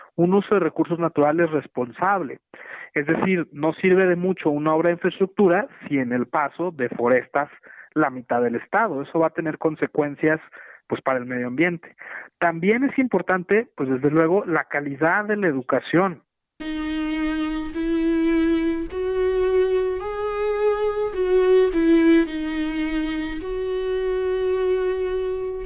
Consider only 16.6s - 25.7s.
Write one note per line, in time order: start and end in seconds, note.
16.60 17.73 D#4
17.74 18.87 E4
18.91 20.00 F#4
20.00 21.13 G#4
21.13 21.70 F#4
21.73 22.26 E4
22.26 23.39 D#4
23.41 25.65 F#4